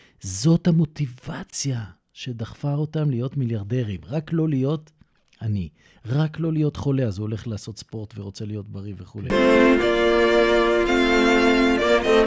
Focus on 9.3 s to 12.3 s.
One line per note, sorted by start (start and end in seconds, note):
9.30 9.77 A3
9.30 9.78 C4
9.30 12.26 F4
9.30 9.77 C5
9.78 10.84 A#3
9.78 10.87 A#3
9.78 10.86 D5
10.86 11.81 A3
10.86 11.80 C4
10.86 11.77 F5
11.77 12.03 A#3
11.77 12.04 A#3
11.77 12.01 D5
12.01 12.26 A3
12.01 12.26 C4
12.01 12.25 D#5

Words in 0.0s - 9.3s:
זאת המוטיבציה שדחפה אותם להיות מיליארדרים, רק לא להיות עני, רק לא להיות חולה, אז הוא הולך לעשות ספורט ורוצה להיות בריא וכולי.